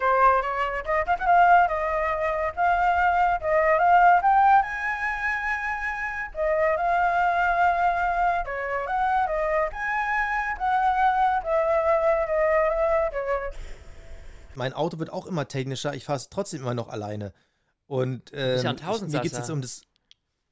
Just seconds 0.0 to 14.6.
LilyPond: \new Staff \with { instrumentName = "flute" } { \time 4/4 \tempo 4 = 142 c''4 cis''4 dis''8 f''16 fis''16 f''4 | dis''2 f''2 | dis''4 f''4 g''4 gis''4~ | gis''2. dis''4 |
f''1 | cis''4 fis''4 dis''4 gis''4~ | gis''4 fis''2 e''4~ | e''4 dis''4 e''4 cis''4 | }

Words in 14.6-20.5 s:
Mein Auto wird auch immer technischer, ich fahre es trotzdem immer noch alleine. Und ähm, ja mir geht es jetzt um das.